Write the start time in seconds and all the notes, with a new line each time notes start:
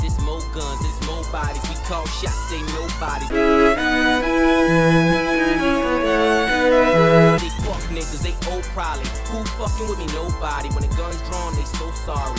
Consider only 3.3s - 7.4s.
3.30 C#4 E4 G#4 E5
3.75 B3 D#4 B4 F#5
4.20 E4 G#5
4.67 E3
5.13 E4
5.37 D#4
5.59 C#4 C#5
5.83 B3
6.01 A3 F#5
6.48 B3 D#4 B4
6.71 E5
6.92 E3 G#4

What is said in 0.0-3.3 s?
This mo guns, this mo bodies. We call shots, they nobodies.